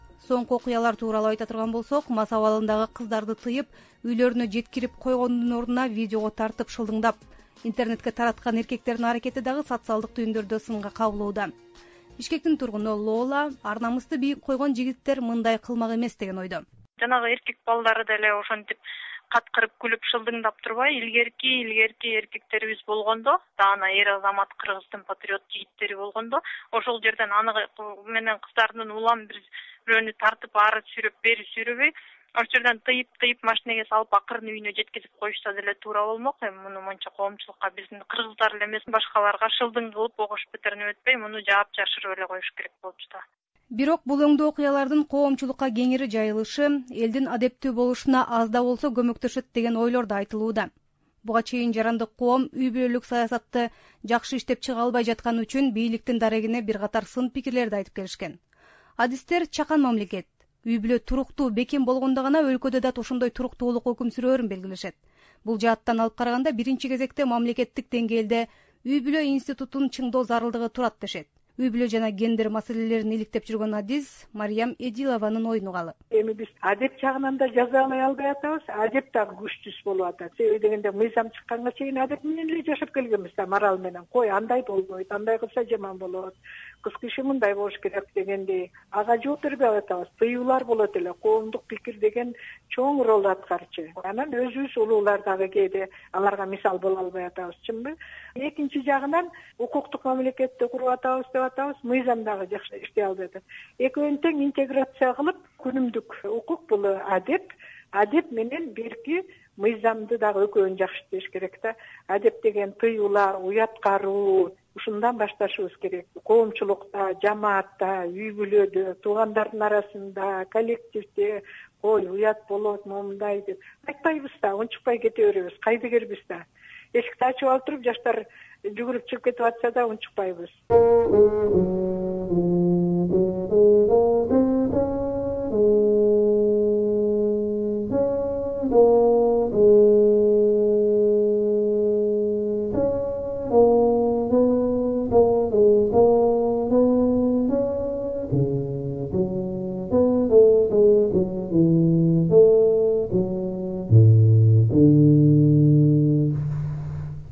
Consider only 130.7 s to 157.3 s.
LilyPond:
\new Staff \with { instrumentName = "tuba" } { \time 4/4 \tempo 4 = 75 ais8 gis8 fis4 f4 fis8 gis8 | ais8 c'8 cis'4 gis2~ | gis4 cis'4 ais4 gis4~ | gis2. cis'4 |
ais4 b4 ais8 gis8 ais4 | b4 cis'4 cis4 fis4 | b8 a8 gis8 fis8 e4 a4 | fis4 a,4 d2 | }